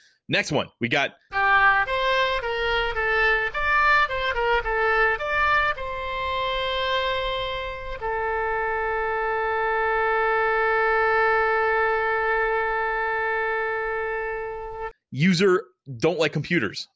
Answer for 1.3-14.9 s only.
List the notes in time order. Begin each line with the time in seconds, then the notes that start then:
1.32 G4
1.86 C5
2.42 A#4
2.95 A4
3.53 D5
4.09 C5
4.34 A#4
4.64 A4
5.19 D5
5.76 C5
8.00 A4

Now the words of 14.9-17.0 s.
user don't like computers.